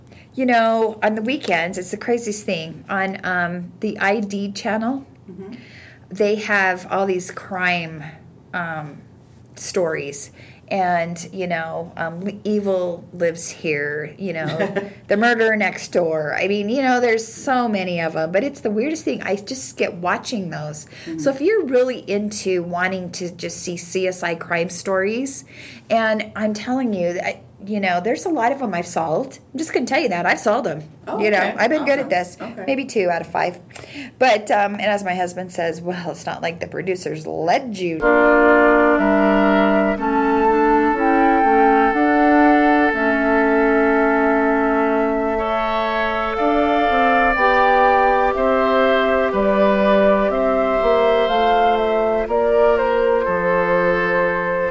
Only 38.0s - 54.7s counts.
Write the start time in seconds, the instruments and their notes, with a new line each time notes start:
38.00 bassoon A#3, clarinet D4, oboe F4, flute D5
38.98 bassoon G3, oboe A#4, flute E5
39.97 bassoon A3, clarinet C#4, oboe A4, flute A5
40.48 clarinet D4
40.92 bassoon C#4, clarinet E4
40.99 flute G5
41.43 bassoon A3, clarinet C#4
41.93 bassoon D4, clarinet D4, flute F#5
42.92 bassoon A3, clarinet C#4, flute E5
45.37 clarinet A4, oboe C#5
46.35 bassoon D4, oboe D5, flute F5
46.89 bassoon C4
47.35 bassoon B3, clarinet G4, flute G5
48.33 bassoon C4, oboe C5, flute E5
49.32 bassoon G3, oboe B4, flute D5
50.28 bassoon C4, oboe C5, flute E5
50.82 bassoon A#3
51.27 bassoon A3, clarinet F4, flute F5
51.77 flute E5
52.27 bassoon A#3, oboe A#4, flute D5
52.77 flute C5
53.24 bassoon F3, oboe A4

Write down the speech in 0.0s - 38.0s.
you know, on the weekends, it's the craziest thing. On um, the ID channel, mm-hmm. they have all these crime um, stories and you know um, evil lives here you know the murderer next door i mean you know there's so many of them but it's the weirdest thing i just get watching those mm-hmm. so if you're really into wanting to just see csi crime stories and i'm telling you that you know, there's a lot of them I've solved. I'm just going to tell you that I've solved them. Oh, you know, okay. I've been awesome. good at this. Okay. Maybe two out of five. But um, and as my husband says, well, it's not like the producers led you